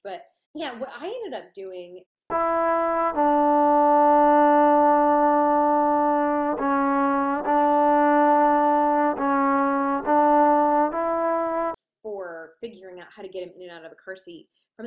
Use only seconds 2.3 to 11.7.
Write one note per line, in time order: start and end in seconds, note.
2.30 3.14 E4
3.14 6.57 D4
6.58 7.44 C#4
7.45 9.16 D4
9.17 10.03 C#4
10.05 10.91 D4
10.91 11.74 E4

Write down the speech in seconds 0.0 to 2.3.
But yeah, what I ended up doing